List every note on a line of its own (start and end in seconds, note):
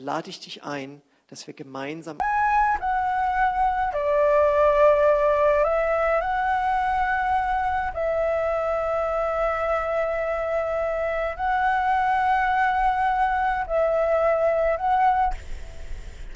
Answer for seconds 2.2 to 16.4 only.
2.20 2.77 G#5
2.79 3.93 F#5
3.93 5.64 D5
5.64 6.20 E5
6.20 7.92 F#5
7.93 11.36 E5
11.36 13.65 F#5
13.66 14.77 E5
14.77 15.34 F#5